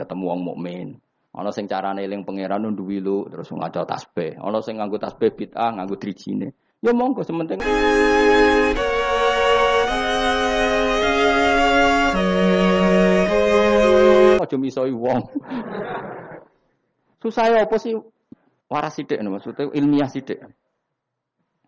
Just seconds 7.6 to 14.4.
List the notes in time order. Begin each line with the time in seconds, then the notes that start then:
7.60 C4 D#4 G#4 G#5
8.75 A#3 A#4 C#5 F#5
9.86 C4 G#4 D#5
11.01 C#4 F5
11.58 C#5
12.12 F#3 A#4 D#5
13.27 G#3 G#4 C5
13.83 F#4